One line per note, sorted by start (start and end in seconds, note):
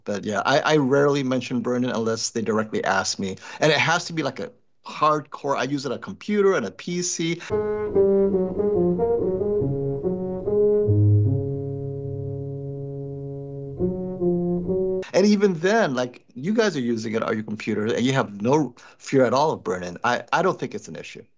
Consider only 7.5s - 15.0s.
7.50 7.91 G#3
7.93 8.31 G3
8.31 8.52 F#3
8.57 8.74 G#3
8.74 8.95 F3
8.98 9.19 A#3
9.20 9.39 F#3
9.39 9.60 G#3
9.60 10.02 C#3
10.03 10.45 F#3
10.45 10.86 G#3
10.86 11.25 G#2
11.25 13.77 C#3
13.79 14.19 F#3
14.19 14.61 F3
14.66 15.03 F#3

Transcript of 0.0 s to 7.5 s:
But yeah, I, I rarely mention burning unless they directly ask me. And it has to be like a hardcore. I use it on a computer and a PC.